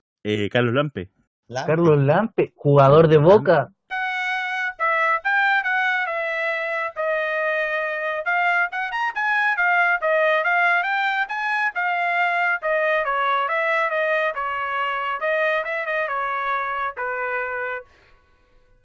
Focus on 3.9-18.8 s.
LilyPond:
\new Staff \with { instrumentName = "trumpet" } { \time 4/4 \tempo 4 = 138 fis''2 e''4 g''4 | fis''4 e''2 dis''4~ | dis''2 f''4 fis''8 ais''8 | gis''4 f''4 dis''4 f''4 |
g''4 gis''4 f''2 | dis''4 cis''4 e''4 dis''4 | cis''2 dis''4 e''8 dis''8 | cis''2 b'2 | }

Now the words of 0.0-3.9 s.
Eh, Carlos Lampe. La- Carlos Lampe, jugador de Boca,